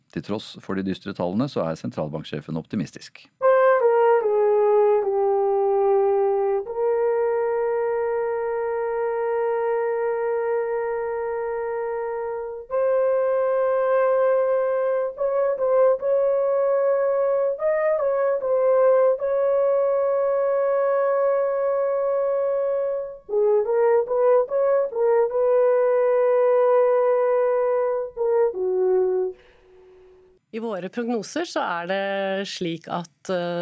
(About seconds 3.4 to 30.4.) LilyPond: \new Staff \with { instrumentName = "horn" } { \time 4/4 \tempo 4 = 74 c''8 ais'8 gis'4 g'2 | ais'1~ | ais'2.~ ais'8 c''8~ | c''2~ c''8 cis''8 c''8 cis''8~ |
cis''4. dis''8 cis''8 c''4 cis''8~ | cis''1~ | cis''8 gis'8 ais'8 b'8 cis''8 ais'8 b'4~ | b'2~ b'8 ais'8 fis'4 | }